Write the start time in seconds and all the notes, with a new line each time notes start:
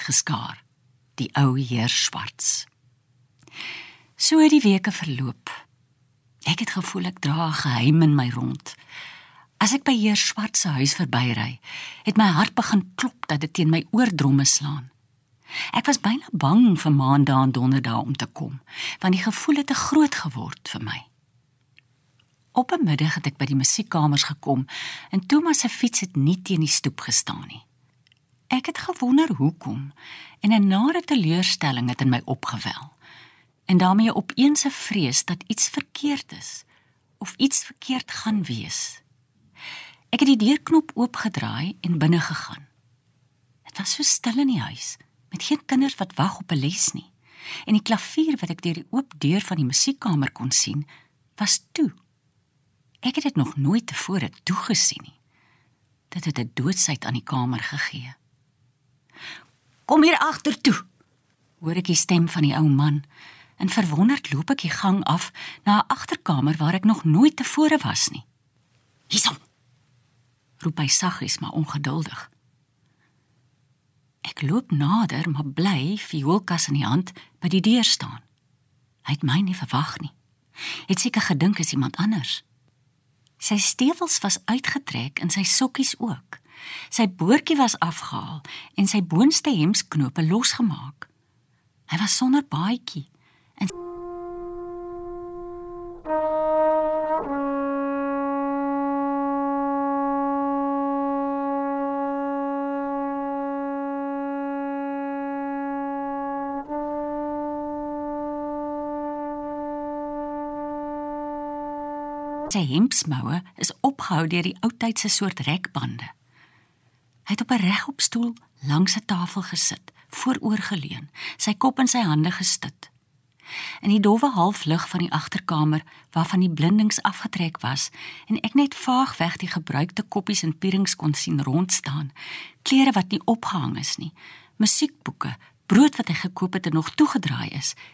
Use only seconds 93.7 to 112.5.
93.70 F4
96.05 D#4
97.24 C#4
106.65 D4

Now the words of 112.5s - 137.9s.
sy hemdsmoue is opgehou deur die ou tydse soort rekbande. Hy het op 'n regop stoel langs 'n tafel gesit, vooroorgeleun, sy kop in sy hande gestit. In die dowwe halflig van die agterkamer waarvan die blindings afgetrek was en ek net vaag weg die gebruikte koppies en pierings kon sien rondstaan, klere wat nie opgehang is nie, musiekboeke, brood wat hy gekoop het en nog toegedraai is,